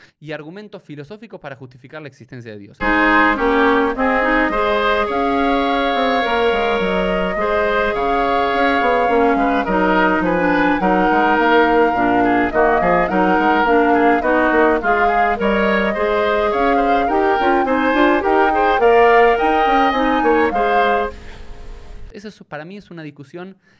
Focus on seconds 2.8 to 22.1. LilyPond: <<
  \new Staff \with { instrumentName = "flute" } { \time 4/4 \tempo 4 = 105 c''4 cis''4 dis''2 | f''2. dis''4~ | dis''4 f''2. | dis''4 gis''4 fis''4 f''4~ |
f''4 dis''4 fis''4 f''4 | dis''4 f''4 dis''2 | f''4 g''4 gis''4 g''4 | f''4 g''4 gis''4 f''4 | }
  \new Staff \with { instrumentName = "oboe" } { \time 4/4 gis'4 g'4 gis'4 c''4 | cis''1 | c''4 cis''2~ cis''8 b'8 | ais'4 b'4 ais'2~ |
ais'8 gis'8 fis'8 gis'8 ais'4. gis'8 | fis'4 f'8 gis'8 cis''4 c''4 | cis''8 c''8 ais'4 c''4 ais'8 c''8 | d''4 dis''4. cis''8 c''4 | }
  \new Staff \with { instrumentName = "clarinet" } { \time 4/4 dis'4 cis'4 c'8 dis'8 gis'4~ | gis'2 ais'2 | gis'2. cis'4 | dis'4~ dis'16 d'8. dis'2 |
d'4 ais4 dis'4 d'4 | dis'4 gis'4 ais'4 gis'4~ | gis'4 g'8 f'8 dis'8 f'8 g'8 gis'8 | ais'2 dis'4 gis'4 | }
  \new Staff \with { instrumentName = "bassoon" } { \time 4/4 gis4 ais4 c'4 gis4 | cis'4. c'8 ais8 gis8 fis4 | gis4 cis4 cis'8 b8 ais8 gis8 | fis4 f4 fis8 gis8 ais4 |
ais,4 dis8 f8 fis8 gis8 ais4 | b8 ais8 gis4 g4 gis4 | cis'4 dis'8 cis'8 c'8 d'8 dis'4 | ais4 dis'8 cis'8 c'8 ais8 gis4 | }
>>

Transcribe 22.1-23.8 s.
Eso es- para mí es una discusión